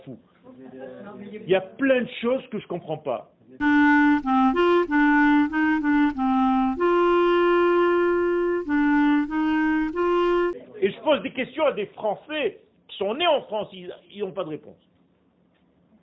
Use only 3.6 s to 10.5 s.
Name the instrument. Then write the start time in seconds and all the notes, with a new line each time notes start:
clarinet
3.60 D4
4.23 C4
4.53 F4
4.88 D4
5.49 D#4
5.80 D4
6.14 C4
6.77 F4
8.65 D4
9.27 D#4
9.93 F4